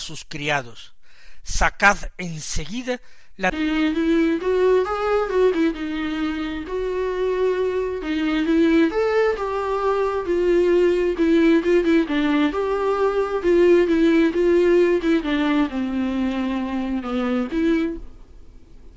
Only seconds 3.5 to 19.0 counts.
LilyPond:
\new Staff \with { instrumentName = "viola" } { \time 4/4 \tempo 4 = 133 dis'4 e'4 fis'4 gis'4 | fis'8 e'8 dis'2 fis'4~ | fis'2 dis'4 e'4 | a'4 g'2 f'4~ |
f'4 e'4 f'8 e'8 d'4 | g'2 f'4 e'4 | f'4. e'8 d'4 c'4~ | c'2 b4 e'4 | }